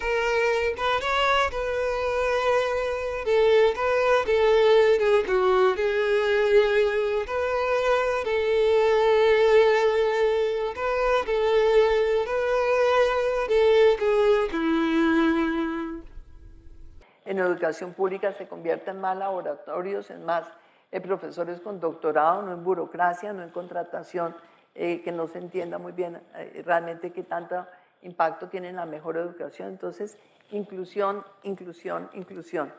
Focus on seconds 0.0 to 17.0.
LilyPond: \new Staff \with { instrumentName = "violin" } { \time 4/4 \tempo 4 = 120 ais'4. b'8 cis''4 b'4~ | b'2~ b'8 a'4 b'8~ | b'8 a'4. gis'8 fis'4 gis'8~ | gis'2~ gis'8 b'4.~ |
b'8 a'2.~ a'8~ | a'4. b'4 a'4.~ | a'8 b'2~ b'8 a'4 | gis'4 e'2. | }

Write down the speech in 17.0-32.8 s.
en educación pública se convierta en más laboratorios, en más eh, profesores con doctorado, no en burocracia, no en contratación, eh, que no se entienda muy bien eh, realmente qué tanto impacto tiene en la mejor educación. Entonces, inclusión, inclusión, inclusión.